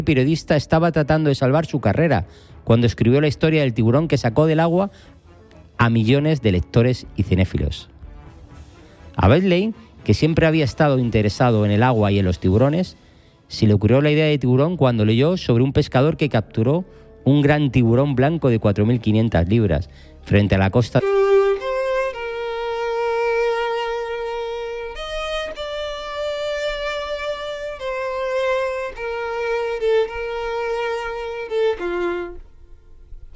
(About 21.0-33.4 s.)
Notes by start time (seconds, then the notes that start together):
21.00 G4
21.60 C5
22.12 A#4
24.95 D#5
25.56 D5
27.79 C5
28.96 A#4
29.80 A4
30.08 A#4
31.48 A4
31.79 F4